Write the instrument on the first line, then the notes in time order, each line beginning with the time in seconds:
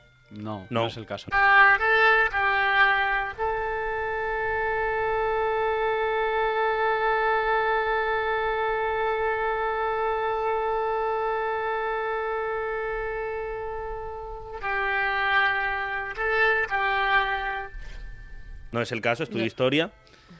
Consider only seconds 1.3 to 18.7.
oboe
1.31 G4
1.78 A4
2.31 G4
3.38 A4
14.61 G4
16.16 A4
16.69 G4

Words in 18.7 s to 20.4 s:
No es el caso, estudie No. historia.